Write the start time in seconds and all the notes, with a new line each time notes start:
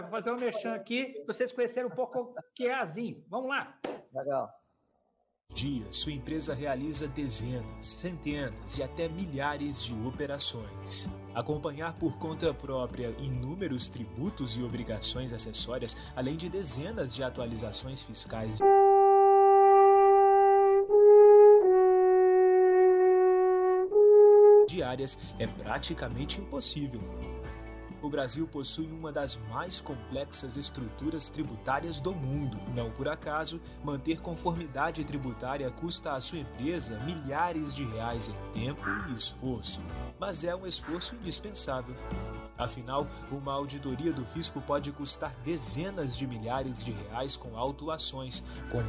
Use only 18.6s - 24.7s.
18.60 G4
20.89 G#4
21.61 F#4
23.91 G#4